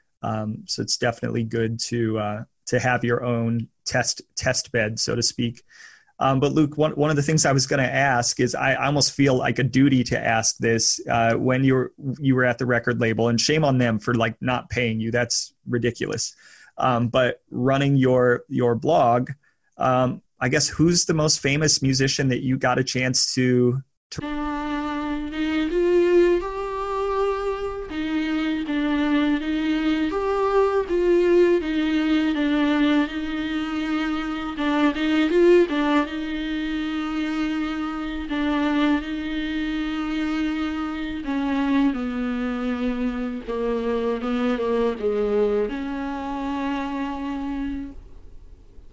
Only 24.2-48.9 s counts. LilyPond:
\new Staff \with { instrumentName = "viola" } { \time 4/4 \tempo 4 = 81 d'4. dis'8 f'4 g'4~ | g'4 dis'4 d'4 dis'4 | g'4 f'4 dis'4 d'4 | dis'2 d'8 dis'8 f'8 d'8 |
dis'2. d'4 | dis'2. cis'4 | b2 ais4 b8 ais8 | gis4 cis'2. | }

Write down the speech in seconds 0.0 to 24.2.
um, so it's definitely good to uh, to have your own test test bed so to speak um, but Luke, one, one of the things I was going to ask is I almost feel like a duty to ask this uh, when you were you were at the record label, and shame on them for like not paying you. That's ridiculous. Um, but running your your blog, um, I guess who's the most famous musician that you got a chance to to